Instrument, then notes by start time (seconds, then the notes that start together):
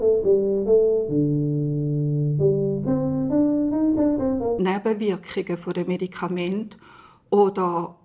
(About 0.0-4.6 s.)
tuba
0.00 A3
0.23 G3
0.65 A3
1.08 D3
2.39 G3
2.86 C4
3.30 D4
3.71 D#4
3.96 D4
4.18 C4
4.40 A#3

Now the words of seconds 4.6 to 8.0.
Nebenwirkungen von den Medikamenten oder